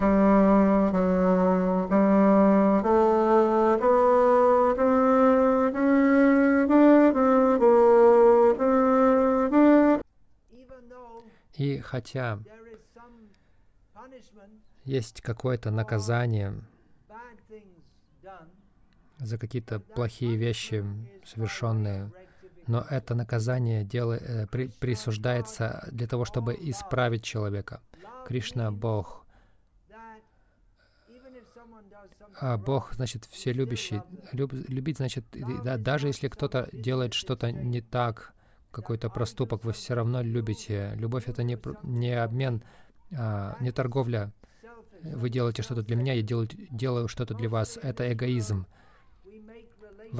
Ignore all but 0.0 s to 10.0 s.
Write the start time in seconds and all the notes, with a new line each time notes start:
0.00 G3
0.91 F#3
1.90 G3
2.82 A3
3.80 B3
4.76 C4
5.72 C#4
6.68 D4
7.13 C4
7.59 A#3
8.58 C4
9.50 D4